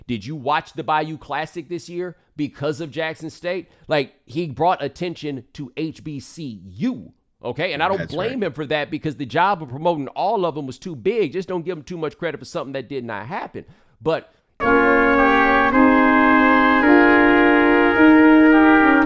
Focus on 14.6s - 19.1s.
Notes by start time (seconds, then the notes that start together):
14.60 A#3 C#4 F4 C#5
15.17 G4
15.72 C4 D#4 G#4 C5
16.81 D4 F4 A#4
17.93 D#4
18.51 G4
18.79 C#4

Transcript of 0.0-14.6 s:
Did you watch the Bayou Classic this year because of Jackson State? Like, he brought attention to HBCU. Okay, and I don't That's blame right. him for that because the job of promoting all of them was too big. Just don't give him too much credit for something that did not happen. But